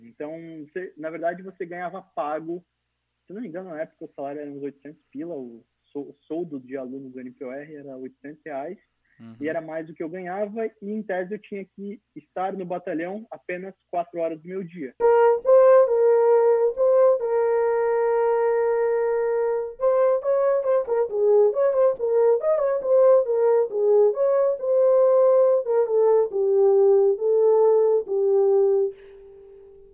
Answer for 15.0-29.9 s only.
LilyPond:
\new Staff \with { instrumentName = "horn" } { \time 4/4 \tempo 4 = 138 ais'4 c''4 ais'2 | c''4 ais'2.~ | ais'2. c''4 | cis''4 c''8 ais'8 gis'4 cis''8 c''8 |
ais'4 dis''8 cis''8 c''4 ais'4 | gis'4 cis''4 c''2~ | c''8 ais'8 a'4 g'2 | a'2 g'2 | }